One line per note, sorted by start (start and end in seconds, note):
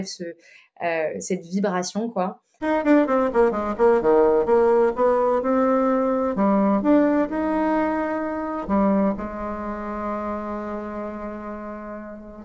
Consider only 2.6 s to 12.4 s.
2.61 2.84 D#4
2.84 3.06 D4
3.06 3.30 C4
3.33 3.51 A#3
3.51 3.74 G#3
3.77 4.01 A#3
4.01 4.45 D#3
4.45 4.92 A#3
4.95 5.42 B3
5.42 6.35 C4
6.35 6.82 G3
6.82 7.29 D4
7.29 8.67 D#4
8.67 9.14 G3
9.17 12.45 G#3